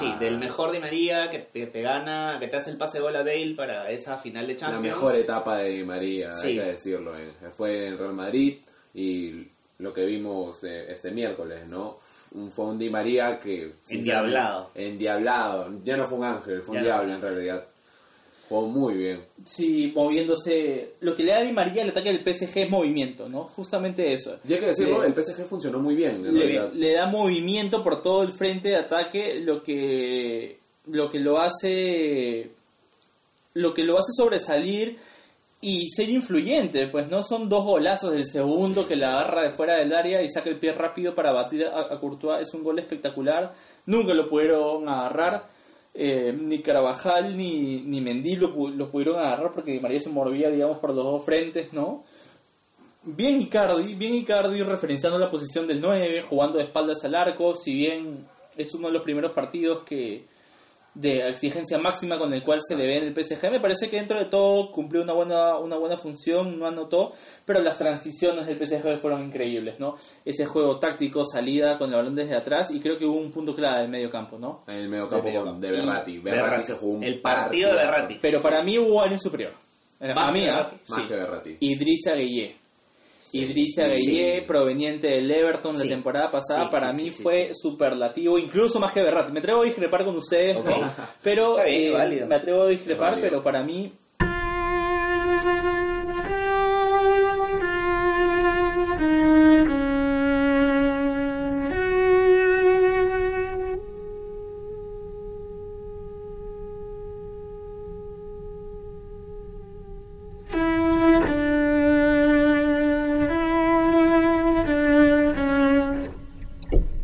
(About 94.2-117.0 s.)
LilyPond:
\new Staff \with { instrumentName = "cello" } { \time 4/4 \tempo 4 = 88 f'2. g'4~ | g'4 f'2 dis'4 | cis'2. fis'4~ | fis'2 gis'2~ |
gis'1~ | gis'1 | e'4 d'2. | e'2 d'4 cis'4 | }